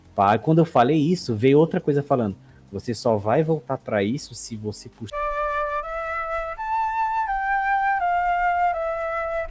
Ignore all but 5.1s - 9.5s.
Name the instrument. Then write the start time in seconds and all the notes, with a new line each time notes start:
flute
5.11 D5
5.82 E5
6.56 A5
7.27 G5
8.00 F5
8.73 E5